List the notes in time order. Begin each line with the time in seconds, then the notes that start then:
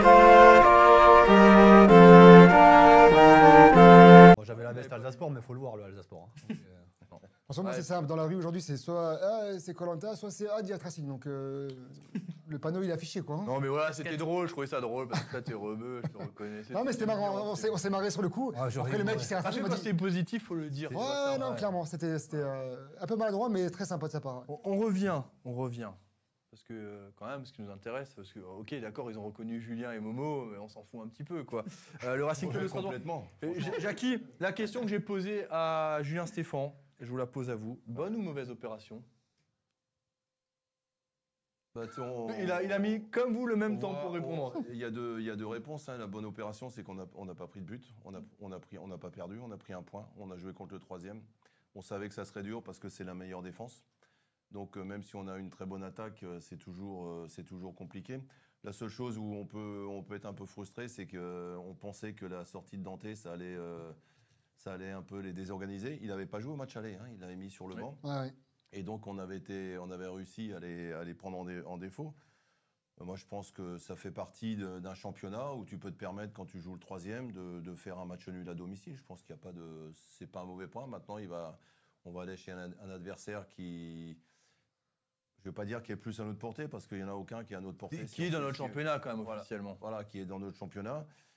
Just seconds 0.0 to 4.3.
0.00 A3 F4 C5 F5
0.62 A#3 A#4 D5
1.26 G3 G4 D#5
1.87 F3 C4 A4 F5
2.49 A#3 D4 A#4
3.10 D#3 D#4 G5
3.41 D4
3.70 F3 C4 A4 F5